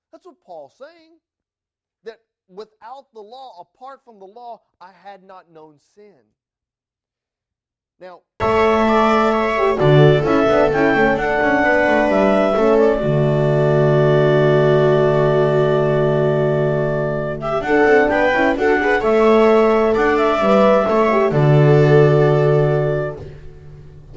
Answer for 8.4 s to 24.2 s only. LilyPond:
<<
  \new Staff \with { instrumentName = "clarinet" } { \time 4/4 \tempo 4 = 130 e''2. d''4 | e''4 g''4 fis''2 | e''4. d''2~ d''8~ | d''1~ |
d''2.~ d''8 e''8 | fis''4 g''4 fis''4 e''4~ | e''4 fis''8 e''2~ e''8 | d''1 | }
  \new Staff \with { instrumentName = "viola" } { \time 4/4 cis''4 d''4 cis''4 a'4~ | a'2. b'4~ | b'4 a'4 fis'2~ | fis'1~ |
fis'2.~ fis'8 g'8 | a'4 b'4 a'8 b'8 cis''4~ | cis''4 d''2 cis''4 | a'1 | }
  \new Staff \with { instrumentName = "horn" } { \time 4/4 a'2~ a'8 g'8 fis'4 | e'8 d'8 e'8 cis'8 d'2~ | d'4 cis'4 a2~ | a1~ |
a1 | d'4. e'8 fis'8 gis'8 a'4~ | a'2 b'4 a'8 g'8 | fis'1 | }
  \new Staff \with { instrumentName = "double bass" } { \time 4/4 a2. d4 | cis'8 b8 cis'8 a8 d'8 cis'8 b8 a8 | g4 a4 d2~ | d1~ |
d1 | d'8 c'8 b8 cis'8 d'4 a4~ | a4 d'4 g4 a4 | d1 | }
>>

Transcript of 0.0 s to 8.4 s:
That's what Paul's saying. That without the law, apart from the law, I had not known sin. Now,